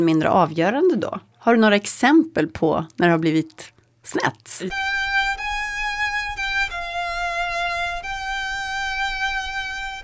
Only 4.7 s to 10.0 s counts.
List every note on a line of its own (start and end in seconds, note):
4.70 5.37 G5
5.37 6.36 G#5
6.36 6.69 G5
6.70 8.02 F5
8.02 10.02 G5